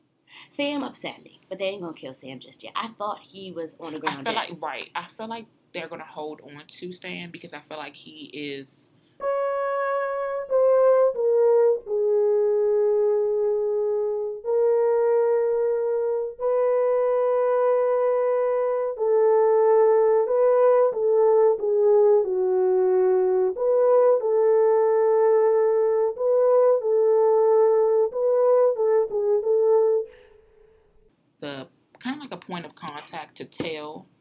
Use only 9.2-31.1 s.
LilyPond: \new Staff \with { instrumentName = "horn" } { \time 4/4 \tempo 4 = 92 cis''2 c''4 ais'4 | gis'1 | ais'2. b'4~ | b'2. a'4~ |
a'4 b'4 a'4 gis'4 | fis'2 b'4 a'4~ | a'2 b'4 a'4~ | a'4 b'4 a'8 gis'8 a'4 | }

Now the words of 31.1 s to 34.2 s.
the kind of like a point of contact to tell